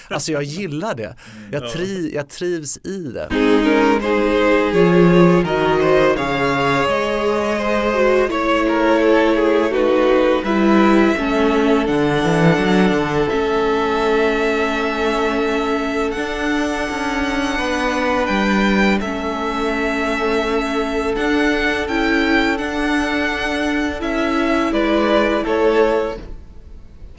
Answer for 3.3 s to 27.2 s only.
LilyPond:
<<
  \new Staff \with { instrumentName = "violin" } { \time 4/4 \tempo 4 = 84 gis'8 ais'8 c''4 cis''4 dis''4 | f''4 dis''2 cis''4~ | cis''4 b'4 e''2 | fis''2 e''2~ |
e''2 fis''2~ | fis''4 g''4 e''2~ | e''4 fis''4 g''4 fis''4~ | fis''4 e''4 d''4 cis''4 | }
  \new Staff \with { instrumentName = "violin" } { \time 4/4 dis'4 gis'2 ais'8 c''8 | cis''2 c''4 cis''8 ais'8 | a'8 gis'8 fis'4 b'4 a'4~ | a'1~ |
a'1 | b'2 a'2~ | a'1~ | a'2 b'4 a'4 | }
  \new Staff \with { instrumentName = "viola" } { \time 4/4 c'8 cis'8 dis'4 f'4 fis'4 | gis'2~ gis'8 fis'8 e'4~ | e'4 dis'4 e'4 cis'4 | d'2 cis'2~ |
cis'2 d'2~ | d'2 cis'2~ | cis'4 d'4 e'4 d'4~ | d'4 e'2. | }
  \new Staff \with { instrumentName = "cello" } { \time 4/4 gis2 f4 dis4 | cis4 gis2 a4~ | a2 g4 a4 | d8 e8 fis8 d8 a2~ |
a2 d'4 cis'4 | b4 g4 a2~ | a4 d'4 cis'4 d'4~ | d'4 cis'4 gis4 a4 | }
>>